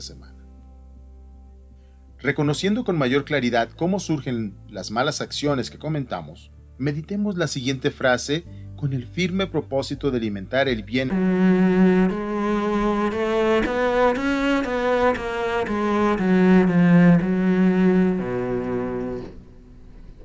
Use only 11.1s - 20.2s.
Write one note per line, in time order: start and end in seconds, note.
11.10 12.10 F#3
12.10 13.12 G#3
13.12 13.62 A3
13.65 14.16 B3
14.16 14.64 C#4
14.64 15.15 B3
15.15 15.66 A#3
15.67 16.18 G#3
16.18 16.68 F#3
16.68 17.19 F3
17.21 18.19 F#3
18.19 19.20 B2